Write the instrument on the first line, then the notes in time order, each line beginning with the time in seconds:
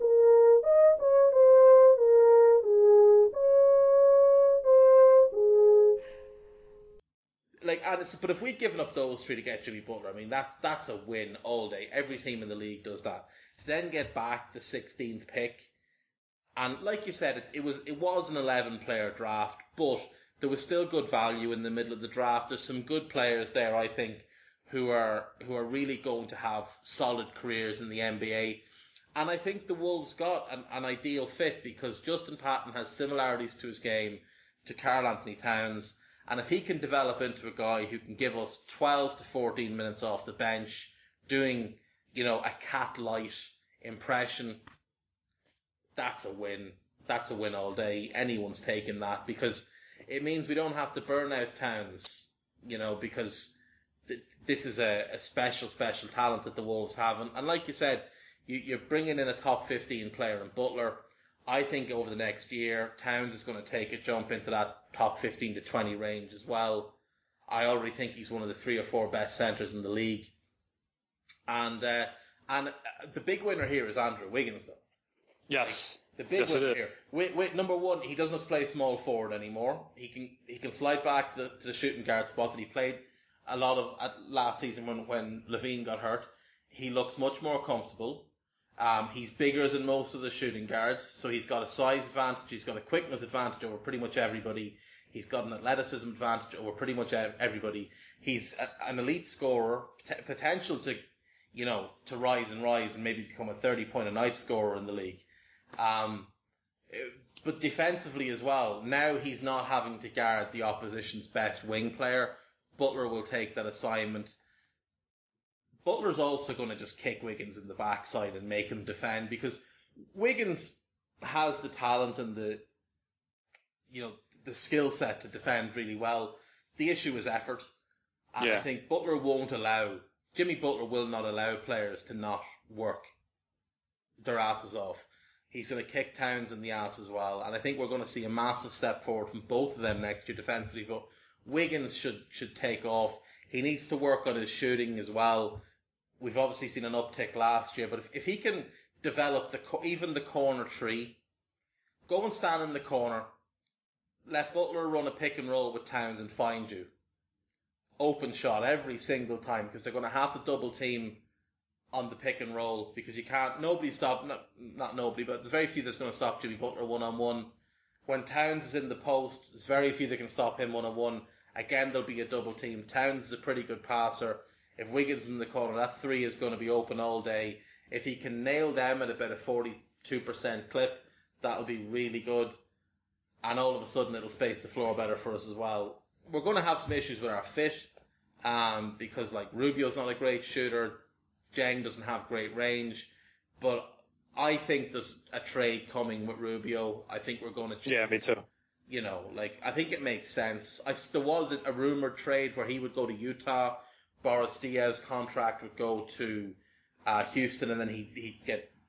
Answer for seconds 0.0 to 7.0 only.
horn
0.00 A#4
0.63 D#5
0.98 C#5
1.32 C5
1.97 A#4
2.63 G#4
3.33 C#5
4.63 C5
5.32 G#4